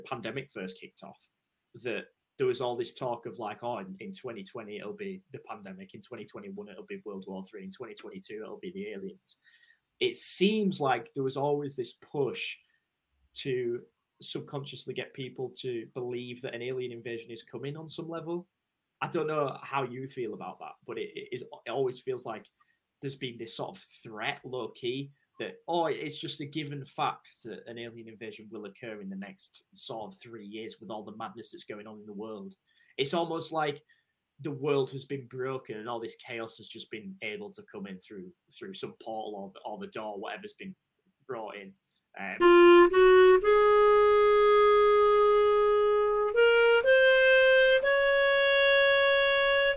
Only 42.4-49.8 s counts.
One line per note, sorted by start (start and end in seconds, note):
42.40 42.89 F4
42.89 43.39 F#4
43.41 46.34 G#4
46.34 46.83 A#4
46.83 47.81 C5
47.82 49.77 C#5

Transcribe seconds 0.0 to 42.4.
pandemic first kicked off, that there was all this talk of like, oh, in, in 2020 it'll be the pandemic, in 2021 it'll be World War Three, in 2022 it'll be the aliens it seems like there was always this push to subconsciously get people to believe that an alien invasion is coming on some level. I don't know how you feel about that, but it, it, is, it always feels like there's been this sort of threat, low key, that oh, it's just a given fact that an alien invasion will occur in the next sort of three years with all the madness that's going on in the world. It's almost like the world has been broken and all this chaos has just been able to come in through through some portal or the, or the door, whatever's been brought in. Uh,